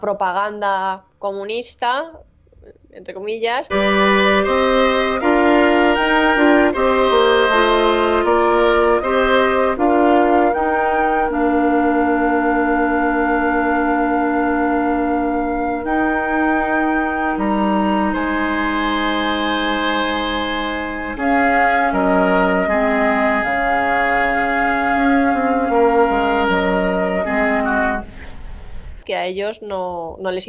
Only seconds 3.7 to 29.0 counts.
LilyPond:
<<
  \new Staff \with { instrumentName = "flute" } { \time 4/4 \tempo 4 = 79 d''4 dis''4 f''4 g''4 | dis''2 d''4 dis''4 | f''4 g''4 f''2~ | f''1 |
g''2 ais''4 gis''4~ | gis''2. f''4 | dis''2 f''2~ | f''2 dis''2 | }
  \new Staff \with { instrumentName = "oboe" } { \time 4/4 b'4 c''4 ais'2 | c''2 ais'4 c''4 | ais'1~ | ais'1~ |
ais'2. c''4~ | c''2. gis'4 | ais'4 gis'2.~ | gis'4 ais'2 gis'8 fis'8 | }
  \new Staff \with { instrumentName = "clarinet" } { \time 4/4 g'2 f'4 dis'8 f'8 | g'4 f'2 g'4 | f'4 dis'4 d'2~ | d'1 |
dis'1~ | dis'2. cis'4~ | cis'4 c'4 cis'2~ | cis'2. c'4 | }
  \new Staff \with { instrumentName = "bassoon" } { \time 4/4 g4 c'4 d'4 dis'8 d'8 | c'8 ais8 a4 ais4 c'4 | d'4 dis'4 ais2~ | ais1 |
dis'2 g4 gis4~ | gis2. cis'4 | fis4 gis4 cis2 | cis'8 c'8 ais8 gis8 fis4 gis4 | }
>>